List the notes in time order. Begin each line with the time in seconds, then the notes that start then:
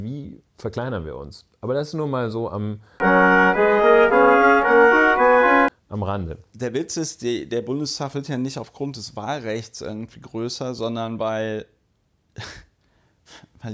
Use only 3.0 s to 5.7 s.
3.00 F#3 C#4 A#4 F#5
3.53 G#3 G#4 B4 D#5
3.81 A#3 A#4
4.08 B3 C#4 G#4 F5
4.39 C#4
4.63 A#3 A#4 F#5
4.91 D#4 F#4
5.16 B3 B4 G#5
5.41 C#4 F4